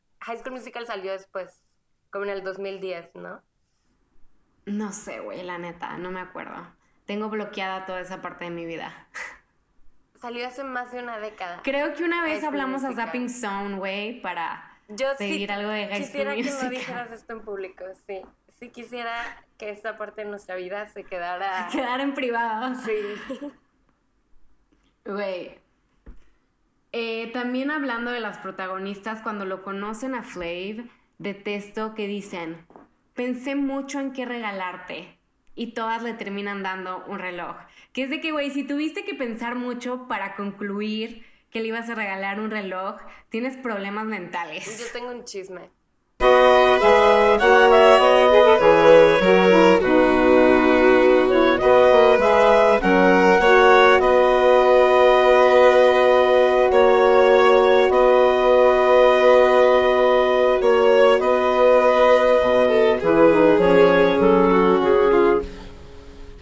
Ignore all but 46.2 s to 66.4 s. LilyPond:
<<
  \new Staff \with { instrumentName = "clarinet" } { \time 4/4 \tempo 4 = 100 dis''4 e''4 fis''8 e''8 dis''4 | cis''2 b'2~ | b'8 cis''8 dis''4 e''4 fis''4~ | fis''4 dis''2.~ |
dis''4. cis''2 dis''8~ | dis''1 | cis''4 dis''2. | b'4 cis''4 a'4 gis'4 | }
  \new Staff \with { instrumentName = "violin" } { \time 4/4 b'2 cis''4. b'8~ | b'4 ais'4 fis'2~ | fis'4 b'2 ais'4 | cis''4 b'2.~ |
b'4. cis''2 b'8~ | b'1 | cis''4 b'2~ b'8 a'8 | gis'2~ gis'8 fis'4 f'8 | }
  \new Staff \with { instrumentName = "saxophone" } { \time 4/4 fis'4 gis'4 fis'4. gis'16 a'16 | gis'4 fis'8 e'8 dis'2~ | dis'8 e'8 fis'4 gis'4 cis'4 | fis'1~ |
fis'1~ | fis'1~ | fis'1 | e'8 dis'8 cis'2. | }
  \new Staff \with { instrumentName = "bassoon" } { \time 4/4 b4 gis4 ais4 b4 | e4 fis4 b,2~ | b,4 b8 ais8 gis4 fis4 | ais4 b2.~ |
b4. ais2 b8~ | b1 | ais4 b2 b,4 | e4 f4 fis4 cis4 | }
>>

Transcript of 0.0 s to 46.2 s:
High School Musical salió después, como en el 2010, ¿no? No sé, güey, la neta, no me acuerdo. Tengo bloqueada toda esa parte de mi vida. Salió hace más de una década. Creo que una vez High hablamos a. Zapping Zone, güey, para Yo seguir sí algo de High quisiera que no dijeras esto en público, sí. Sí quisiera que esta parte de nuestra vida se quedara... Quedar en privado. Sí. Güey. Eh, también hablando de las protagonistas, cuando lo conocen a Flav, detesto que dicen, pensé mucho en qué regalarte. Y todas le terminan dando un reloj. Que es de que, güey, si tuviste que pensar mucho para concluir que le ibas a regalar un reloj, tienes problemas Yo mentales. tengo un chisme.